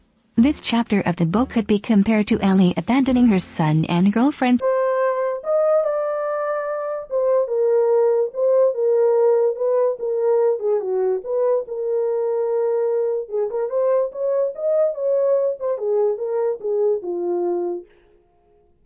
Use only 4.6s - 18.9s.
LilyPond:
\new Staff \with { instrumentName = "horn" } { \time 4/4 \tempo 4 = 145 c''2 dis''4 d''4~ | d''2 c''4 ais'4~ | ais'4 c''4 ais'2 | b'4 ais'4. gis'8 fis'4 |
b'4 ais'2.~ | ais'4 gis'8 ais'8 c''4 cis''4 | dis''4 cis''4. c''8 gis'4 | ais'4 gis'4 f'2 | }